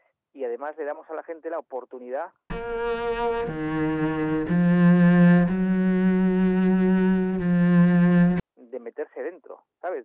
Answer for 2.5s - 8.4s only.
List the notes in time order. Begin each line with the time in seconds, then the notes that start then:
2.50 A#3
3.47 D#3
4.49 F3
5.48 F#3
7.39 F3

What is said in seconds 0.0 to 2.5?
y además le damos a la gente la oportunidad